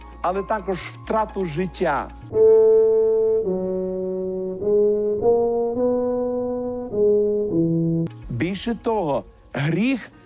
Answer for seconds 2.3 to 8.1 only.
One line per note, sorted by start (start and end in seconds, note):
2.32 3.43 A3
3.43 4.59 F#3
4.60 5.18 G#3
5.21 5.75 A#3
5.75 6.90 B3
6.92 7.49 G#3
7.50 8.07 E3